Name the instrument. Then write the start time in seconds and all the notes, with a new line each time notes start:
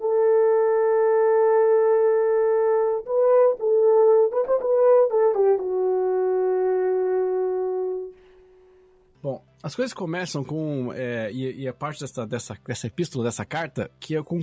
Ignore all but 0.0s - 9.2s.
horn
0.00 A4
3.06 B4
3.59 A4
4.32 B4
4.47 C5
4.60 B4
5.10 A4
5.34 G4
5.58 F#4